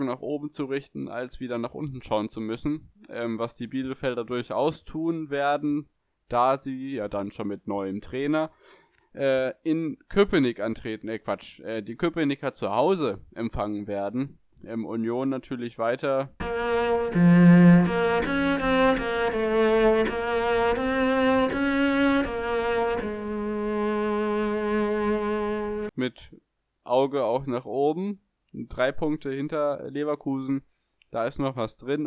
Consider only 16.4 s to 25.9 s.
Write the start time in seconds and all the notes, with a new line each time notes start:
16.40 A#3
17.14 F3
17.86 A#3
18.25 C#4
18.60 C4
18.97 A#3
19.32 A3
20.08 A#3
20.76 C4
21.52 C#4
22.24 A#3
23.01 G#3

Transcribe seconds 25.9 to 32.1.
mit Auge auch nach oben, drei Punkte hinter Leverkusen, da ist noch was drin